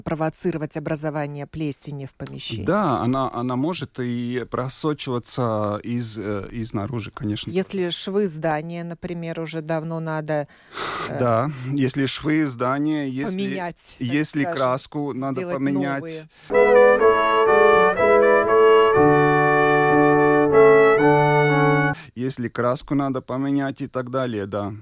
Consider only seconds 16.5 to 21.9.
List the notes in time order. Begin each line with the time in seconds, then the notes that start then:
16.50 G#3 B3 B4 E5
16.74 D5
16.97 A3 E4 A4 C#5
17.46 G#3 F#4 D5
17.74 F#3
17.95 G#3 E4 B4 E5
18.21 D5
18.43 A3 A4 C#5
18.93 D3 F#4 D5
19.89 D4
20.49 A3 C#4 E5
20.96 D3 D4 F#5
21.47 C#4